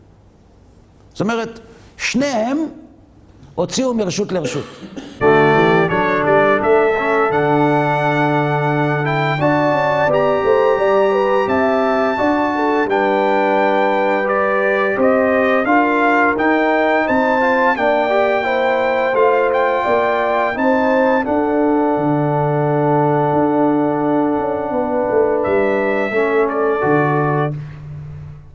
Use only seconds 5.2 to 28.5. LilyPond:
<<
  \new Staff \with { instrumentName = "trumpet" } { \time 4/4 \tempo 4 = 86 d''4 cis''8 d''8 e''4 fis''4~ | fis''4. g''8 a''4 ais''4~ | ais''4 a''2 g''4~ | g''4 d''4 dis''4 f''4 |
g''4 a''4 g''2 | f''8 g''4. a''4 fis''4~ | fis''1~ | fis''4 e''4. d''4. | }
  \new Staff \with { instrumentName = "horn" } { \time 4/4 fis'8 g'8 a'2.~ | a'2 d''4. c''8 | d''8 b'8 e''4 d''8 a'8 b'4~ | b'2 c''4 ais'4~ |
ais'4 c''4 d''4 c''4~ | c''4 d''4 c''4 a'4~ | a'1 | b'2 a'2 | }
  \new Staff \with { instrumentName = "trombone" } { \time 4/4 a4 d'4. cis'8 d'4~ | d'4. e'8 fis'4 g'4~ | g'2 fis'4 d'4~ | d'4 g'2 f'4 |
dis'4. f'8 d'8 g'8 e'4 | f'2 dis'4 d'4~ | d'1~ | d'2 cis'4 fis'4 | }
  \new Staff \with { instrumentName = "tuba" } { \time 4/4 d8 e8 fis8 g8 a4 d4~ | d2 d'8 cis'8 b8 a8 | g4 c'4 d'4 g4~ | g2 c'4 d'4 |
dis'4 c'4 ais2 | a4 ais4 c'4 d'4 | d2 d'4. cis'8 | b8 a8 g4 a4 d4 | }
>>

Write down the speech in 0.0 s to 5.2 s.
זאת אומרת, שניהם הוציאו מרשות לרשות.